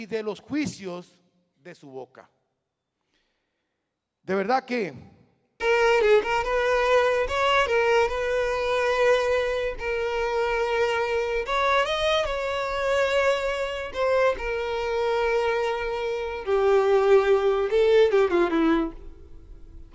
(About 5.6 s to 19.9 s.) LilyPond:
\new Staff \with { instrumentName = "violin" } { \time 4/4 \tempo 4 = 144 ais'4 gis'8 ais'8 b'2 | cis''4 ais'4 b'2~ | b'2 ais'2~ | ais'2 cis''4 dis''4 |
cis''1 | c''4 ais'2.~ | ais'2 g'2~ | g'4 a'4 g'8 f'8 e'4 | }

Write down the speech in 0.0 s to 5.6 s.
de los juicios de su boca. De verdad que